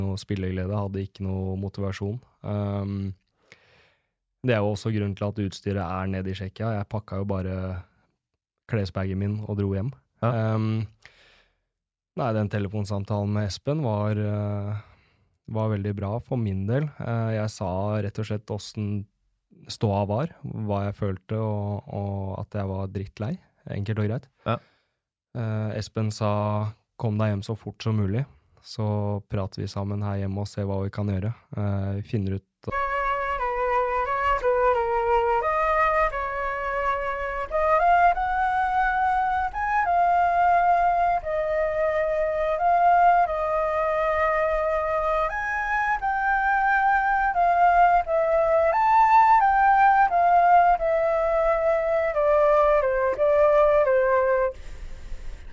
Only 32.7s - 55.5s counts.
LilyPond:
\new Staff \with { instrumentName = "flute" } { \time 4/4 \tempo 4 = 88 cis''4 b'4 cis''8 b'8 ais'4 | dis''4 cis''2 dis''8 f''8 | fis''2 gis''8 f''4.~ | f''8 dis''2 f''4 dis''8~ |
dis''2~ dis''8 gis''4 g''8~ | g''4. f''4 e''4 a''8~ | a''8 g''4 f''4 e''4.~ | e''8 d''4 c''8 d''4 c''4 | }